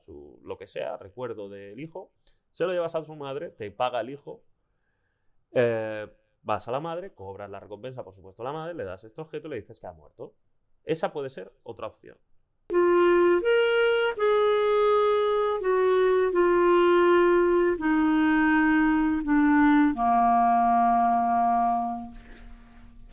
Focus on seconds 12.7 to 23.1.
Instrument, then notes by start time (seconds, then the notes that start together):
clarinet
12.70 F4
13.41 A#4
14.17 G#4
15.60 F#4
16.32 F4
17.77 D#4
19.23 D4
19.94 A#3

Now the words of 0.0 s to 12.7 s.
su, lo que sea, recuerdo del hijo, se lo llevas a su madre, te paga el hijo, eh, vas a la madre, cobras la recompensa, por supuesto, a la madre, le das este objeto y le dices que ha muerto. Esa puede ser otra opción.